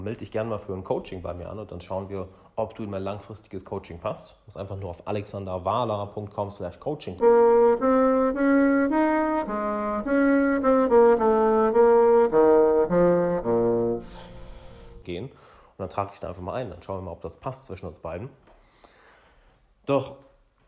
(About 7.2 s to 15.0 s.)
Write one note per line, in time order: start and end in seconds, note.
7.20 7.77 A#3
7.80 8.33 C4
8.33 8.89 C#4
8.89 9.46 D#4
9.47 10.03 G#3
10.04 10.61 C#4
10.62 10.89 C4
10.89 11.17 A#3
11.18 11.72 A3
11.72 12.29 A#3
12.31 12.87 D#3
12.89 13.42 F3
13.42 13.98 A#2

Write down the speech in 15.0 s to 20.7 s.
gehen und dann trage ich da einfach mal ein. Dann schauen wir mal, ob das passt zwischen uns beiden. Doch,